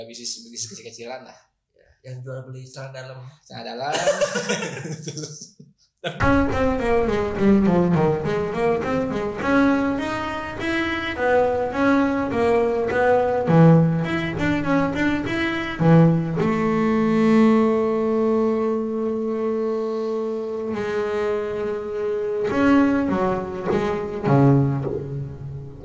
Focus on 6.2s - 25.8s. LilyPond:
\new Staff \with { instrumentName = "double bass" } { \time 4/4 \tempo 4 = 103 cis'8 c'8 ais8 gis8 g8 f8 dis8 gis8 | ais8 c'8 gis8 cis'4 dis'4 e'8~ | e'8 b4 cis'4 ais4 b8~ | b8 e4 e'8 d'8 cis'8 d'8 e'8~ |
e'8 e4 a2~ a8~ | a1~ | a4 gis2. | cis'4 fis4 gis4 cis4 | }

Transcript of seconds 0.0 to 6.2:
bisnis bisnis kecil-kecilan lah. Yang jual beli celana dalam. Celana dalam. Tapi